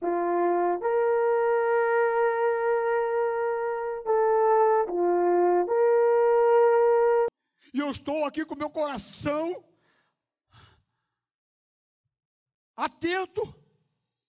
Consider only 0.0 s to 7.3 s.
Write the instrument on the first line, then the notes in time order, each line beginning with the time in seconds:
horn
0.02 F4
0.81 A#4
4.05 A4
4.87 F4
5.67 A#4